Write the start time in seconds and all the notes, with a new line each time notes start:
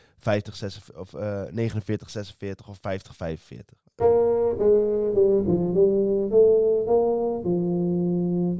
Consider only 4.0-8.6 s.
4.00 A#3
4.58 G#3
5.14 G3
5.47 F3
5.73 G3
6.31 A3
6.86 A#3
7.44 F3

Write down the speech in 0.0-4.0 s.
50, 46, of eh 49, 46 of 50, 45.